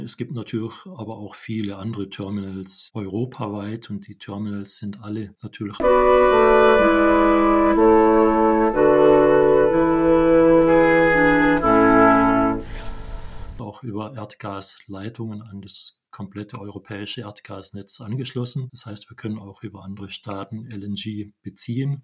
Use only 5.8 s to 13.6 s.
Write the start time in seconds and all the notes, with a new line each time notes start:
5.80 B3 F#4 B4 D5
6.30 A3
6.78 G#3 E4
7.75 A3 A4 C#5
8.73 D3 F#4 B4
9.69 E3 E4
10.65 G#4
11.12 D4
11.60 A2 C#4 E4 A4